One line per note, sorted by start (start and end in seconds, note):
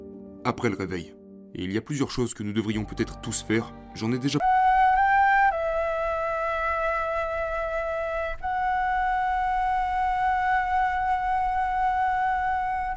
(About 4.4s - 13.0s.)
4.40 4.96 F#5
4.96 5.51 G5
5.51 8.37 E5
8.41 12.96 F#5